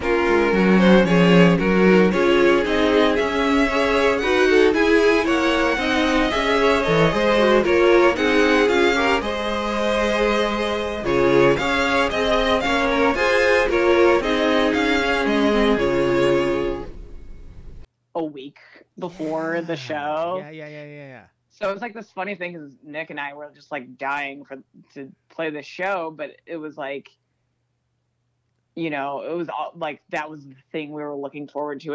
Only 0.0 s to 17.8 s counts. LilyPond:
<<
  \new Staff \with { instrumentName = "violin" } { \time 4/4 \tempo 4 = 114 ais'4. c''8 cis''4 ais'4 | cis''4 dis''4 e''2 | fis''4 gis''4 fis''2 | e''4 dis''4. cis''4 fis''8~ |
fis''8 f''4 dis''2~ dis''8~ | dis''4 cis''4 f''4 dis''4 | f''8 ais'8 gis''4 cis''4 dis''4 | f''4 dis''4 cis''2 | }
  \new Staff \with { instrumentName = "violin" } { \time 4/4 f'4 fis'4 gis'4 fis'4 | gis'2. cis''4 | b'8 a'8 gis'4 cis''4 dis''4~ | dis''8 cis''4 c''4 ais'4 gis'8~ |
gis'4 ais'8 c''2~ c''8~ | c''4 gis'4 cis''4 dis''4 | cis''4 c''4 ais'4 gis'4~ | gis'1 | }
  \new Staff \with { instrumentName = "viola" } { \time 4/4 cis'2.~ cis'8 dis'8 | f'4 dis'4 cis'4 gis'4 | fis'4 e'2 dis'4 | gis'4 a'8 gis'8 fis'8 f'4 dis'8~ |
dis'8 f'8 g'8 gis'2~ gis'8~ | gis'4 f'4 gis'2 | cis'4 gis'4 f'4 dis'4~ | dis'8 cis'4 c'8 f'2 | }
  \new Staff \with { instrumentName = "cello" } { \time 4/4 ais8 gis8 fis4 f4 fis4 | cis'4 c'4 cis'2 | dis'4 e'4 ais4 c'4 | cis'4 e8 gis4 ais4 c'8~ |
c'8 cis'4 gis2~ gis8~ | gis4 cis4 cis'4 c'4 | ais4 f'4 ais4 c'4 | cis'4 gis4 cis2 | }
>>